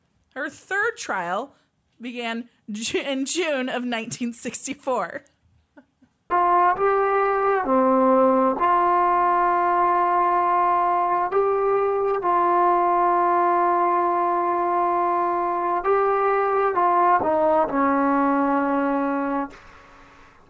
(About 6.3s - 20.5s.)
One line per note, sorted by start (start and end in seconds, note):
6.30 6.75 F4
6.76 7.64 G4
7.64 8.55 C4
8.59 11.31 F4
11.31 12.21 G4
12.21 15.84 F4
15.84 16.74 G4
16.74 17.20 F4
17.22 17.68 D#4
17.68 19.50 C#4